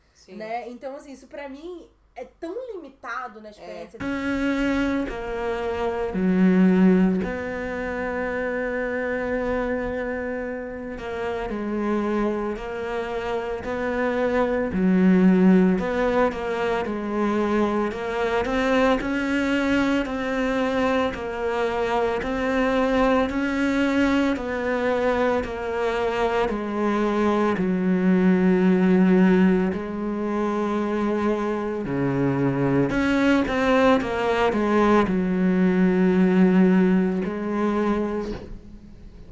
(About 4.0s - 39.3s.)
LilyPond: \new Staff \with { instrumentName = "cello" } { \time 4/4 \tempo 4 = 56 cis'4 ais4 fis4 b4~ | b2~ b8 ais8 gis4 | ais4 b4 fis4 b8 ais8 | gis4 ais8 c'8 cis'4 c'4 |
ais4 c'4 cis'4 b4 | ais4 gis4 fis2 | gis2 cis4 cis'8 c'8 | ais8 gis8 fis2 gis4 | }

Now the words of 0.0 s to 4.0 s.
Sim. Né? Então, assim, isso pra mim é tão limitado na experiência é.